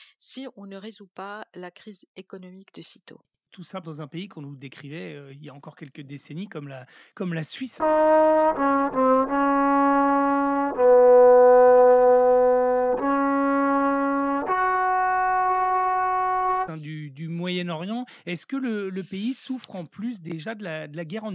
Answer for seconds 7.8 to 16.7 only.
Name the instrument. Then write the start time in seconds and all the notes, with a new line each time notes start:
trombone
7.80 D#4
8.55 C#4
8.92 C4
9.27 C#4
10.75 B3
12.98 C#4
14.47 F#4